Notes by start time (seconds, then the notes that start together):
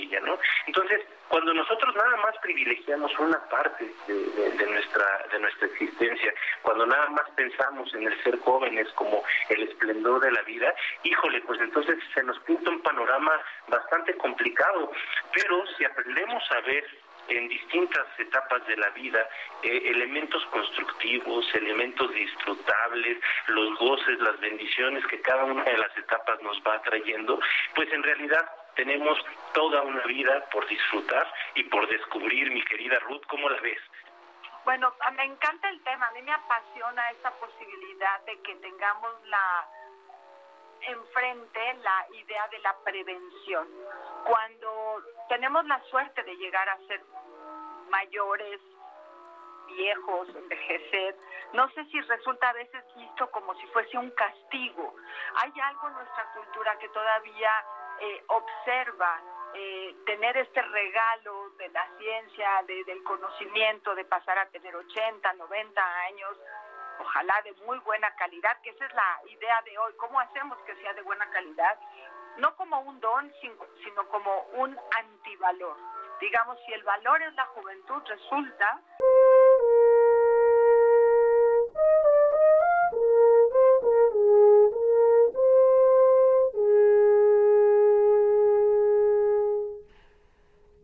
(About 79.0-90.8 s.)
79.00 C5
79.59 A#4
81.75 D#5
82.04 D5
82.32 D#5
82.61 F5
82.92 A#4
83.51 C5
83.82 A#4
84.11 G#4
84.71 A#4
85.34 C5
86.54 G#4